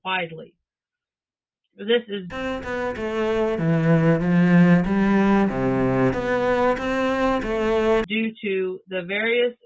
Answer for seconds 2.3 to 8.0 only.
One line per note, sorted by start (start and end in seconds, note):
2.31 2.62 C4
2.63 2.95 B3
2.96 3.58 A3
3.58 4.20 E3
4.20 4.84 F3
4.85 5.49 G3
5.49 6.13 C3
6.13 6.77 B3
6.77 7.41 C4
7.42 8.04 A3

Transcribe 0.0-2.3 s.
widely. This is